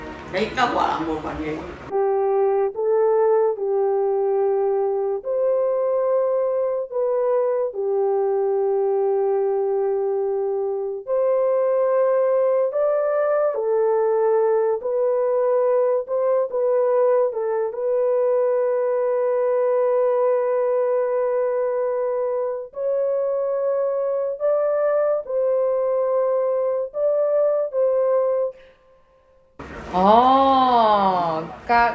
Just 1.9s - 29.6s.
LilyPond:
\new Staff \with { instrumentName = "horn" } { \time 4/4 \tempo 4 = 72 g'4 a'4 g'2 | c''2 b'4 g'4~ | g'2. c''4~ | c''4 d''4 a'4. b'8~ |
b'4 c''8 b'4 a'8 b'4~ | b'1~ | b'4 cis''2 d''4 | c''2 d''4 c''4 | }